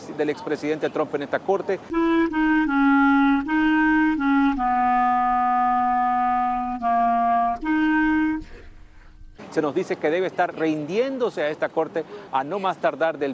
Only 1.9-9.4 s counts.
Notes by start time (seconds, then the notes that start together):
1.90 E4
2.30 D#4
2.66 C#4
3.45 D#4
4.16 C#4
4.56 B3
6.80 A#3
7.62 D#4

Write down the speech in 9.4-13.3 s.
Se nos dice que debe estar rindiéndose a esta corte a no más tardar del